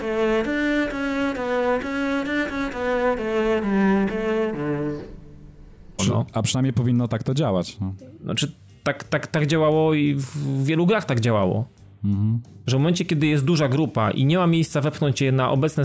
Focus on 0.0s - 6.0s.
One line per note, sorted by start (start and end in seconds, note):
0.00 0.45 A3
0.45 0.90 D4
0.90 1.35 C#4
1.35 1.80 B3
1.82 2.26 C#4
2.26 2.48 D4
2.49 2.71 C#4
2.72 3.17 B3
3.17 3.62 A3
3.62 4.07 G3
4.09 4.53 A3
4.53 4.98 D3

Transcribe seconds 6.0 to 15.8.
A, przy, no. a przynajmniej powinno tak to działać. No. Znaczy, tak, tak, tak działało i w wielu grach tak działało. Mhm. Że w momencie, kiedy jest duża grupa i nie ma miejsca wepchnąć je na obecne